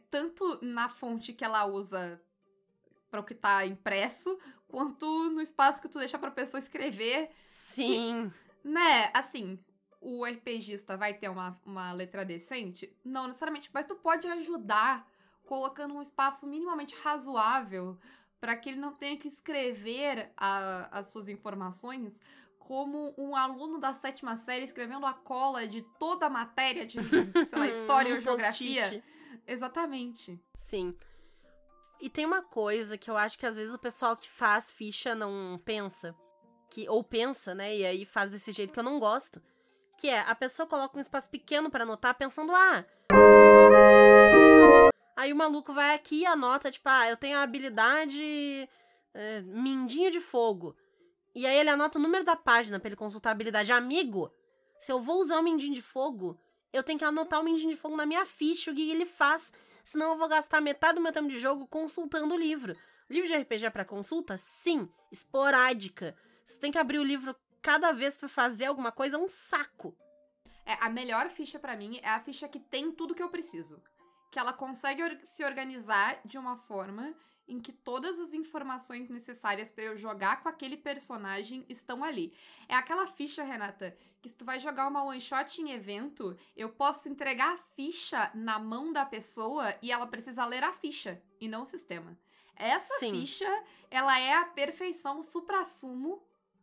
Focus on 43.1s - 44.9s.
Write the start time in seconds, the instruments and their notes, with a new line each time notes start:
43.10 tuba G#3, trombone D#4, horn C5, trumpet C5
43.69 trombone G#4, trumpet D#5
44.30 tuba D#4, trombone G4, horn A#4
44.60 tuba C#4, trombone F4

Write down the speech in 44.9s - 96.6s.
aí o maluco vai aqui e anota, tipo, ah, eu tenho a habilidade é, mindinho de fogo. E aí ele anota o número da página pra ele consultar a habilidade. Amigo, se eu vou usar o mindinho de fogo, eu tenho que anotar o mindinho de fogo na minha ficha, o que ele faz. Senão eu vou gastar metade do meu tempo de jogo consultando o livro. Livro de RPG é pra consulta? Sim, esporádica. Você tem que abrir o livro cada vez que fazer alguma coisa, é um saco. É, a melhor ficha pra mim é a ficha que tem tudo que eu preciso. Que ela consegue se organizar de uma forma em que todas as informações necessárias pra eu jogar com aquele personagem estão ali. É aquela ficha, Renata, que se tu vai jogar uma one shot em evento, eu posso entregar a ficha na mão da pessoa e ela precisa ler a ficha e não o sistema. Essa Sim. ficha, ela é a perfeição supra-sumo